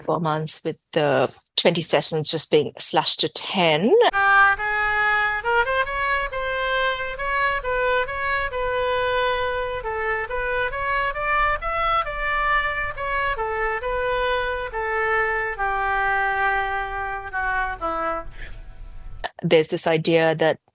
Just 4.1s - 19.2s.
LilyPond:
\new Staff \with { instrumentName = "oboe" } { \time 4/4 \tempo 4 = 136 g'4 gis'2 ais'8 c''8 | cis''4 c''2 cis''4 | b'4 cis''4 b'2~ | b'4 a'4 b'4 cis''4 |
d''4 e''4 d''2 | cis''4 a'4 b'2 | a'2 g'2~ | g'2 fis'4 e'4 | }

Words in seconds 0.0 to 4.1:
four months with the 20 sessions just being slashed to 10,